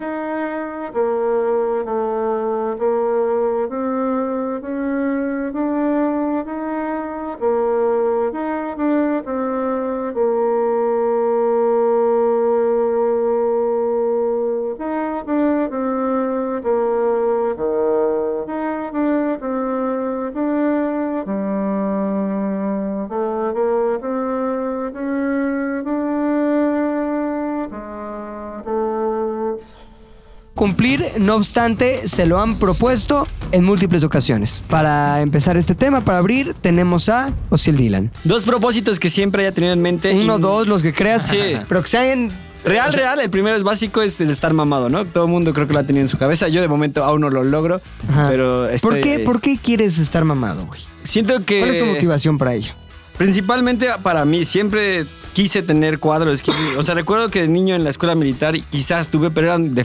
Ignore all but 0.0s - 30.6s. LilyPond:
\new Staff \with { instrumentName = "bassoon" } { \time 4/4 \tempo 4 = 65 dis'4 ais4 a4 ais4 | c'4 cis'4 d'4 dis'4 | ais4 dis'8 d'8 c'4 ais4~ | ais1 |
dis'8 d'8 c'4 ais4 dis4 | dis'8 d'8 c'4 d'4 g4~ | g4 a8 ais8 c'4 cis'4 | d'2 gis4 a4 | }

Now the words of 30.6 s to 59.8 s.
cumplir, no obstante se lo han propuesto en múltiples ocasiones. Para empezar este tema, para abrir, tenemos a Osiel Dylan. Dos propósitos que siempre haya tenido en mente. Uno, y- dos, los que creas, Sí. pero que sean... Real, real, el primero es básico, es el estar mamado, ¿no? Todo el mundo creo que lo ha tenido en su cabeza. Yo de momento aún no lo logro, Ajá. pero ¿Por estoy- qué, ¿Por qué quieres estar mamado, güey? Siento que... ¿Cuál es tu motivación para ello? Principalmente para mí, siempre quise tener cuadros. o sea, recuerdo que de niño en la escuela militar quizás tuve, pero eran de